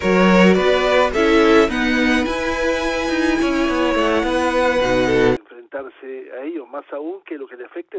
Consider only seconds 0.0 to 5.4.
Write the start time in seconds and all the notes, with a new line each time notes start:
0.00 F#3 F#4 A#4 C#5
0.53 B3 B4 D5
1.12 C#4 E4 A4 E5
1.68 B3 D#4 B4 F#5
2.24 E4 G#5
3.09 D#4
3.40 C#4 C#5
3.68 B3
3.94 A3 F#5
4.23 B3 B4
4.81 B2 D#4
5.06 A4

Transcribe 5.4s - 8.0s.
enfrentarse a ello, más aún que lo que le afecta